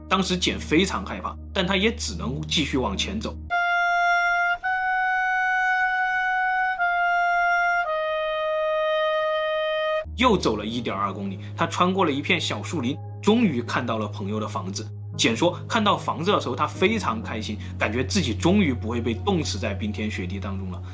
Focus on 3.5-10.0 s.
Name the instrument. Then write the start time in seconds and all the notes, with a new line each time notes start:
clarinet
3.50 F5
4.62 F#5
6.77 F5
7.84 D#5